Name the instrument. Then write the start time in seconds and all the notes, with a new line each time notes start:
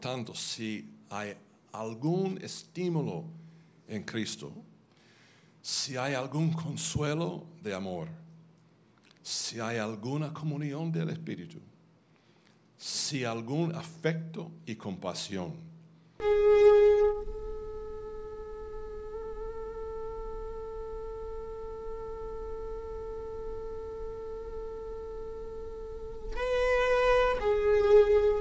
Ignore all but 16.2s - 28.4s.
viola
16.20 G#4
17.21 A4
26.36 B4
27.40 G#4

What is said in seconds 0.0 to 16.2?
tanto, si hay algún estímulo en Cristo, si hay algún consuelo de amor, si hay alguna comunión del Espíritu, si algún afecto y compasión,